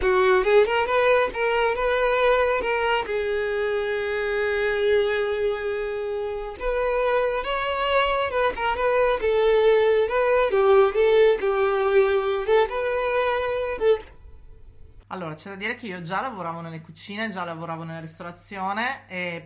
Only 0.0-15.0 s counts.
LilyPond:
\new Staff \with { instrumentName = "violin" } { \time 4/4 \tempo 4 = 137 fis'4 gis'8 ais'8 b'4 ais'4 | b'2 ais'4 gis'4~ | gis'1~ | gis'2. b'4~ |
b'4 cis''2 b'8 ais'8 | b'4 a'2 b'4 | g'4 a'4 g'2~ | g'8 a'8 b'2~ b'8 a'8 | }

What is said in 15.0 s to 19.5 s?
Allora, c'è da dire che io già lavoravo nelle cucine, già lavoravo nella ristorazione, eh,